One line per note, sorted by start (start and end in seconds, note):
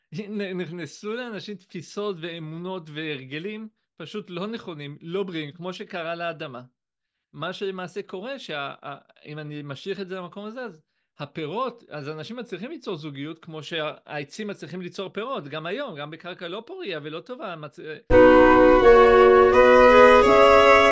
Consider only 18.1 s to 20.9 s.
18.10 18.81 B3
18.10 18.81 D#4
18.10 19.52 F#4
18.10 18.82 B4
18.81 19.52 A#3
18.81 19.88 F#4
18.81 19.51 C#5
19.51 20.23 B3
19.51 20.22 B4
19.51 20.22 D#5
19.88 20.91 G#4
20.22 20.91 C#4
20.22 20.91 C#5
20.22 20.91 E5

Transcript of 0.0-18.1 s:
נכנסו לאנשים תפיסות ואמונות והרגלים פשוט לא נכונים, לא בריאים, כמו שקרה לאדמה. מה שלמעשה קורה, שאם אני משליך את זה למקום הזה, אז הפירות, אז אנשים מצליחים ליצור זוגיות כמו שהעצים מצליחים ליצור פירות, גם היום, גם בקרקע לא פוריה ולא טובה, מצ...